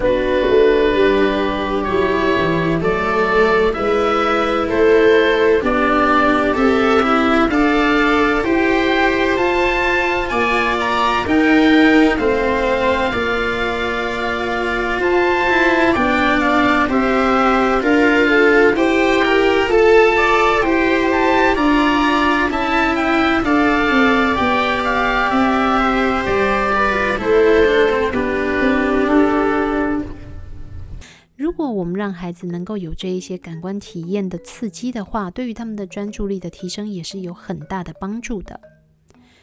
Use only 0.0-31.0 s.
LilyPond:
<<
  \new Staff \with { instrumentName = "oboe" } { \time 4/4 \tempo 4 = 64 b'2 cis''4 d''4 | e''4 c''4 d''4 e''4 | f''4 g''4 a''4 gis''8 ais''8 | g''4 f''2. |
a''4 g''8 f''8 e''4 f''4 | g''4 a''4 g''8 a''8 ais''4 | a''8 g''8 f''4 g''8 f''8 e''4 | d''4 c''4 b'4 a'4 | }
  \new Staff \with { instrumentName = "viola" } { \time 4/4 fis'4 g'2 a'4 | b'4 a'4 g'2 | d''4 c''2 d''4 | ais'4 c''4 d''2 |
c''4 d''4 c''4 ais'8 a'8 | g'4 a'8 d''8 c''4 d''4 | e''4 d''2~ d''8 c''8~ | c''8 b'8 a'4 g'2 | }
  \new Staff \with { instrumentName = "cello" } { \time 4/4 d'2 e'4 a4 | e'2 d'4 a'8 e'8 | a'4 g'4 f'2 | dis'4 c'4 f'2~ |
f'8 e'8 d'4 g'4 f'4 | c''8 ais'8 a'4 g'4 f'4 | e'4 a'4 g'2~ | g'8. f'16 e'8 d'16 c'16 d'2 | }
  \new Staff \with { instrumentName = "tuba" } { \time 4/4 b8 a8 g4 fis8 e8 fis4 | gis4 a4 b4 c'4 | d'4 e'4 f'4 ais4 | dis'4 a4 ais2 |
f'4 b4 c'4 d'4 | e'4 f'4 e'4 d'4 | cis'4 d'8 c'8 b4 c'4 | g4 a4 b8 c'8 d'4 | }
>>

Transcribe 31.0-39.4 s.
如果我们让孩子能够有这一些感官体验的刺激的话，对于他们的专注力的提升也是有很大的帮助的。